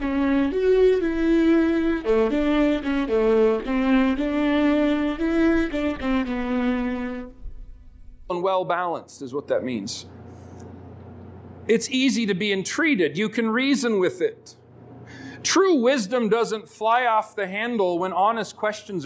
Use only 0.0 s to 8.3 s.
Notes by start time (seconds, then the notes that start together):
0.00 C#4
0.52 F#4
1.01 E4
2.04 A3
2.30 D4
2.83 C#4
3.08 A3
3.65 C4
4.16 D4
5.18 E4
5.71 D4
6.00 C4
6.25 B3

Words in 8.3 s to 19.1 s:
and well balanced is what that means. It's easy to be entreated. You can reason with it. True wisdom doesn't fly off the handle when honest questions